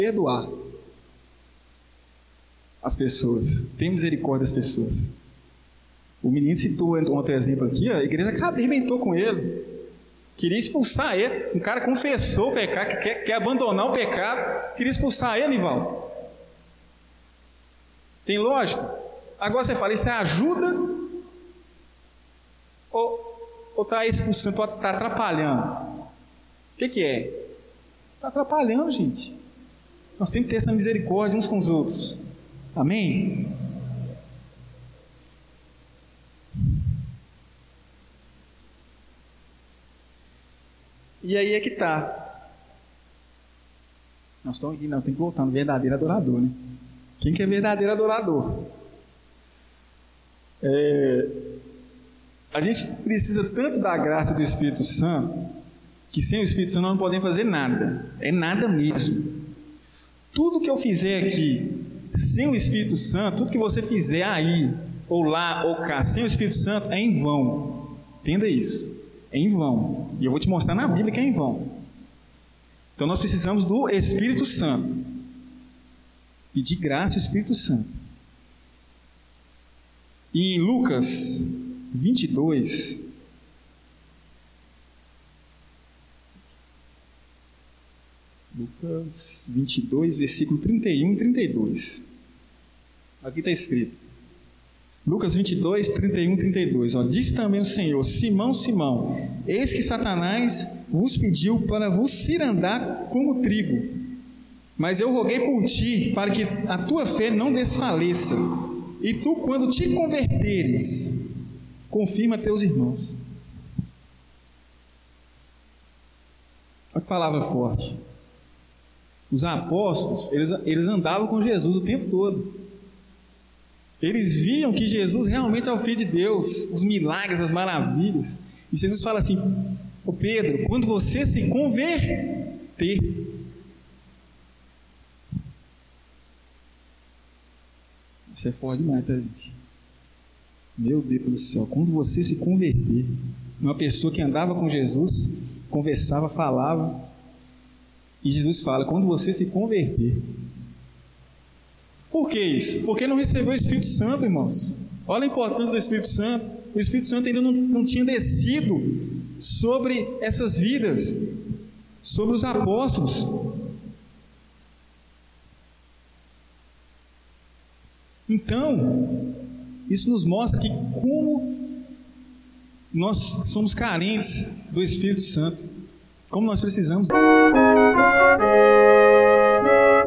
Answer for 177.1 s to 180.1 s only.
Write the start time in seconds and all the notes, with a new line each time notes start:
177.10 D#4 F#4 A#4 F#5
177.52 C4 D#4 G#4 G#5
177.75 F#5
177.93 C#4 F4 C#5 F5
178.19 F#4
178.38 G#3 G#4 C5 D#5
179.61 C#4 C#5 E5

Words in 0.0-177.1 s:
perdoar as pessoas, tem misericórdia das pessoas. O menino citou outro exemplo aqui, a igreja arrebentou com ele. Queria expulsar ele. Um cara confessou o pecado, quer, quer abandonar o pecado, queria expulsar ele, Ival. Tem lógica? Agora você fala, isso é ajuda? Ou está expulsando, está atrapalhando? O que, que é? Está atrapalhando, gente. Nós temos que ter essa misericórdia uns com os outros. Amém? E aí é que está. Nós estamos aqui, não, tem que voltar no verdadeiro adorador, né? Quem que é verdadeiro adorador? É, a gente precisa tanto da graça do Espírito Santo que sem o Espírito Santo nós não podemos fazer nada. É nada mesmo. Tudo que eu fizer aqui sem o Espírito Santo, tudo que você fizer aí, ou lá, ou cá, sem o Espírito Santo, é em vão. Entenda isso. É em vão. E eu vou te mostrar na Bíblia que é em vão. Então nós precisamos do Espírito Santo. E de graça o Espírito Santo. E em Lucas 22, Lucas 22, versículo 31 e 32. Aqui está escrito. Lucas 22, 31 e 32. Ó, Disse também o Senhor: Simão, Simão, eis que Satanás vos pediu para vos cirandar como trigo. Mas eu roguei por ti, para que a tua fé não desfaleça. E tu, quando te converteres, confirma teus irmãos. Olha que palavra forte. Os apóstolos, eles, eles andavam com Jesus o tempo todo. Eles viam que Jesus realmente é o Filho de Deus, os milagres, as maravilhas. E Jesus fala assim: Ô Pedro, quando você se converter, isso é forte demais, tá, gente? Meu Deus do céu, quando você se converter, uma pessoa que andava com Jesus, conversava, falava, e Jesus fala: quando você se converter. Por que isso? Porque não recebeu o Espírito Santo, irmãos. Olha a importância do Espírito Santo. O Espírito Santo ainda não, não tinha descido sobre essas vidas, sobre os apóstolos. Então, isso nos mostra que como nós somos carentes do Espírito Santo, como nós precisamos